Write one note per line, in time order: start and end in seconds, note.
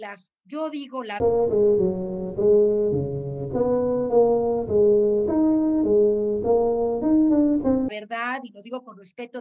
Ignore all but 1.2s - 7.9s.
1.20 1.49 A#3
1.49 1.77 G#3
1.77 2.35 F#3
2.37 2.91 G#3
2.91 3.50 C#3
3.53 4.09 B3
4.09 4.67 A#3
4.68 5.26 G#3
5.27 5.83 D#4
5.83 6.41 G#3
6.43 7.01 A#3
7.01 7.30 D#4
7.30 7.59 D4
7.63 7.89 C4